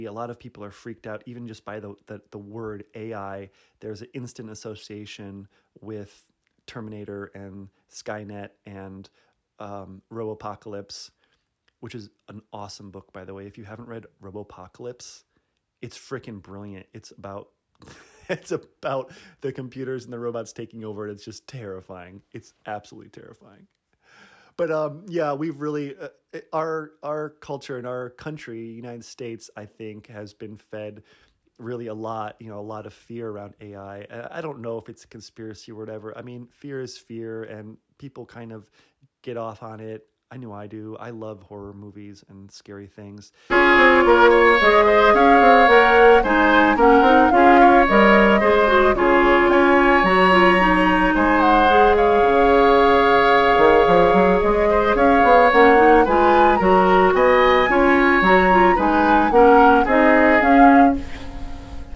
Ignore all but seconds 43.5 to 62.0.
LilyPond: <<
  \new Staff \with { instrumentName = "flute" } { \time 4/4 \tempo 4 = 110 cis''2 dis''4 f''4 | fis''4 gis''4 fis''4 f''4 | dis''2 cis''4 gis''4 | ais''2 gis''8 fis''4 f''8~ |
f''1 | dis''4 f''4 fis''4 gis''4 | ais''4 gis''2 ais''4 | gis''4 fis''4 dis''4 f''4 | }
  \new Staff \with { instrumentName = "oboe" } { \time 4/4 gis'4 ais'8 cis''4 c''8 cis''4~ | cis''4 c''4 ais'4 gis'8 cis''8~ | cis''4 c''4 gis'4 cis''4~ | cis''2 c''4. cis''8~ |
cis''1~ | cis''8 c''8 cis''2 b'4 | ais'4 dis''4 cis''2 | b'4 ais'4 gis'2 | }
  \new Staff \with { instrumentName = "clarinet" } { \time 4/4 f'2 gis'2 | ais'4 dis'4 cis'8 dis'8 f'4 | ais'4 gis'8 fis'8 f'2 | fis'8 f'8 dis'2 gis'4~ |
gis'1~ | gis'2 cis'8 dis'8 f'4 | fis'2 f'4 fis'8 f'8 | dis'4 cis'4 dis'4 cis'4 | }
  \new Staff \with { instrumentName = "bassoon" } { \time 4/4 cis'8 c'8 ais4 gis4 cis'8 c'8 | ais4 gis4 ais8 c'8 cis'4 | g4 gis4 cis4 cis'4 | fis2 gis2 |
cis2~ cis8 dis8 f8 fis8 | gis4 cis'8 b8 ais4 gis4 | fis4 b4 cis'4 fis4 | gis4 ais4 c'4 cis'4 | }
>>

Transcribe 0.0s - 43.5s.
A lot of people are freaked out even just by the the, the word AI. There's an instant association with Terminator and Skynet and um, Robopocalypse, which is an awesome book by the way. If you haven't read Robopocalypse, it's freaking brilliant. It's about it's about the computers and the robots taking over. and It's just terrifying. It's absolutely terrifying but um, yeah, we've really uh, our our culture and our country, United States, I think, has been fed really a lot, you know, a lot of fear around AI. I don't know if it's a conspiracy or whatever. I mean, fear is fear, and people kind of get off on it. I know I do. I love horror movies and scary things,